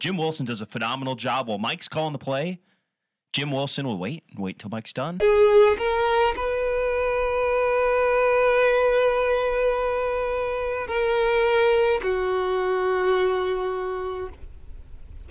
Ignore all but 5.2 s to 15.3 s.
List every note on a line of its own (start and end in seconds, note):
5.20 5.77 G#4
5.78 6.34 A#4
6.36 10.87 B4
10.87 12.00 A#4
12.02 14.29 F#4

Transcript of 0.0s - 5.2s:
Jim Wilson does a phenomenal job while Mike's calling the play. Jim Wilson will wait, and wait till Mike's done.